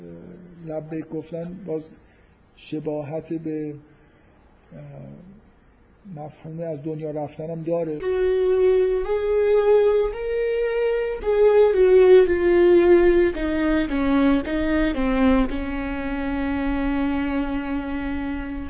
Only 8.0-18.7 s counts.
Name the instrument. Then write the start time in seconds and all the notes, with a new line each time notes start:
viola
8.00 F#4
9.04 G#4
10.12 A#4
11.21 G#4
11.74 F#4
12.27 F4
13.35 D#4
13.89 C#4
14.45 D#4
14.94 C4
15.49 C#4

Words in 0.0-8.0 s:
لبه گفتن باز شباهت به مفهوم از دنیا رفتنم داره.